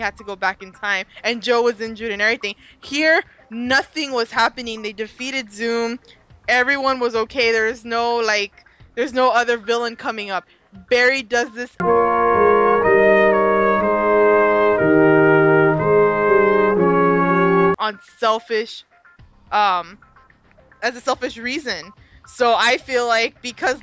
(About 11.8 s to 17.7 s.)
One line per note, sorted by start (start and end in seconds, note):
11.80 12.33 A#3
11.80 12.78 F4
11.80 13.81 A#4
11.87 12.83 C#5
12.34 12.83 G#3
12.81 13.79 G3
12.81 16.75 D#4
12.81 13.32 D#5
13.32 13.81 C#5
13.79 14.77 G#3
13.79 14.77 G#4
13.79 14.77 C5
14.77 15.78 D#3
14.77 15.75 G4
14.77 15.75 A#4
15.77 16.27 G#3
15.77 17.24 G#4
15.77 16.76 C5
16.27 16.75 G3
16.75 17.73 F3
16.75 17.74 C#4
16.75 17.74 C#5
17.27 17.74 G4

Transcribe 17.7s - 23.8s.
on selfish um as a selfish reason. So I feel like because